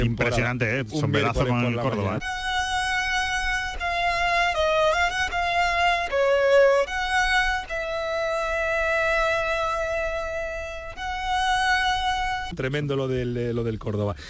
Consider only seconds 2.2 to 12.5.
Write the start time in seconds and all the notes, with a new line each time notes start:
2.20 F#5
3.79 F5
4.54 D#5
4.92 F5
5.09 F#5
5.31 F5
6.10 C#5
6.86 F#5
7.69 E5
10.96 F#5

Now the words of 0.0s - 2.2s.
Impresionante, ¿eh? Un Sombrerazo miércoles con el la Córdoba, mañana.